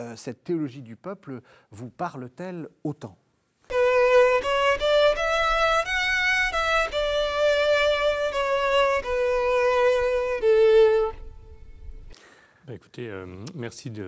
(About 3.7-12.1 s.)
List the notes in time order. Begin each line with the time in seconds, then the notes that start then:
3.70 B4
4.43 C#5
4.79 D5
5.16 E5
5.85 F#5
6.52 E5
6.91 D5
8.31 C#5
9.03 B4
10.40 A4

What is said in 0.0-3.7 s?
cette théologie du peuple vous parle-t-elle autant?